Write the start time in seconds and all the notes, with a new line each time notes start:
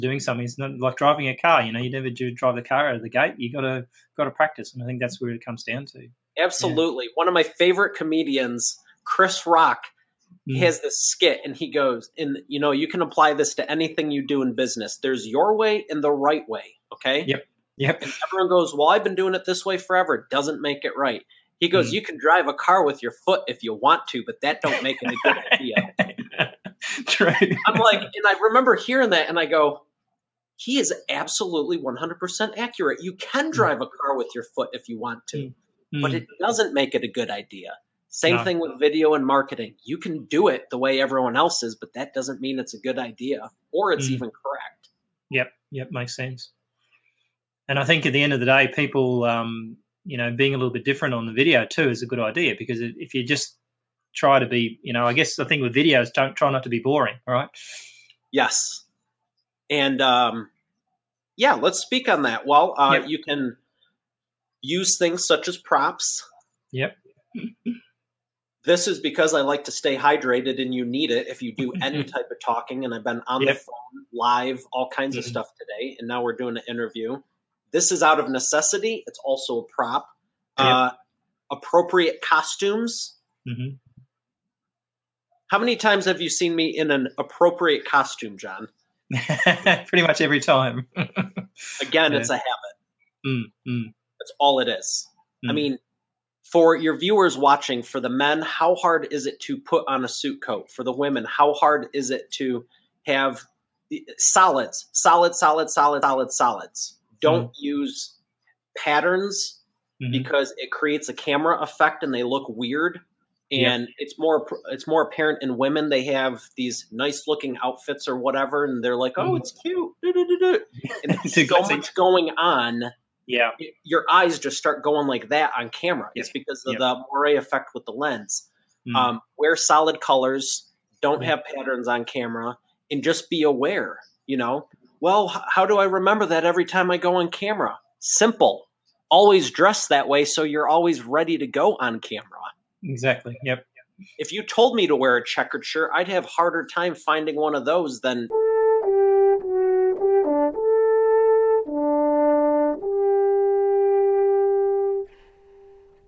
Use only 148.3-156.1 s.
148.30 A4
148.83 G4
149.40 F#4
149.99 G4
150.25 D4
150.54 A4
151.66 D4
152.81 G4